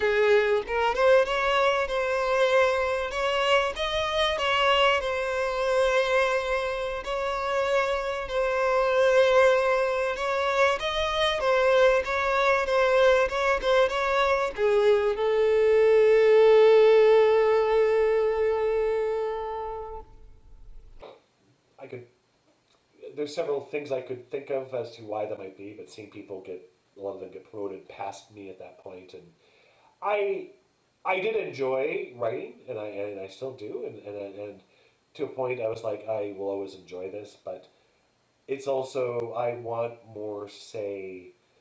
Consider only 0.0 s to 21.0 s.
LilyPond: \new Staff \with { instrumentName = "violin" } { \time 4/4 \tempo 4 = 96 gis'4 ais'8 c''8 cis''4 c''4~ | c''4 cis''4 dis''4 cis''4 | c''2.~ c''16 cis''8.~ | cis''4~ cis''16 c''2~ c''8.~ |
c''16 cis''4 dis''4 c''4 cis''8.~ | cis''16 c''4 cis''8 c''8 cis''4 gis'8.~ | gis'16 a'2.~ a'8.~ | a'1 | }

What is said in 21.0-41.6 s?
I could. There's several things I could think of as to why that might be, but seeing people get a lot of them get promoted past me at that point, and I I did enjoy writing, and I and I still do, and and and to a point, I was like, I will always enjoy this, but it's also I want more say